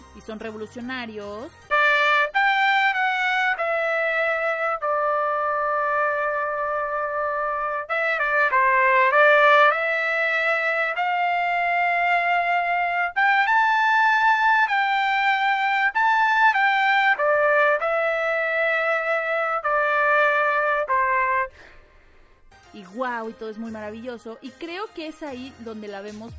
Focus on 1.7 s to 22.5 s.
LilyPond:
\new Staff \with { instrumentName = "trumpet" } { \time 4/4 \tempo 4 = 97 d''4 g''4 fis''4 e''4~ | e''4 d''2.~ | d''2 e''8 d''8 c''4 | d''4 e''2 f''4~ |
f''2~ f''8 g''8 a''4~ | a''4 g''2 a''4 | g''4 d''4 e''2~ | e''4 d''2 c''4 | }